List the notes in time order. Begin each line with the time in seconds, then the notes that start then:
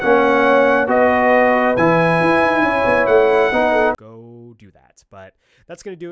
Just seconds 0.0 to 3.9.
0.00 A#3 C#4 C#5 F#5
0.87 B3 F#4 B4 D#5
1.76 E3 E4 G#5
2.20 E4
2.42 D#4
2.62 C#4 C#5
2.85 B3
3.06 A3 F#5
3.52 B3 D#4 B4
3.72 A4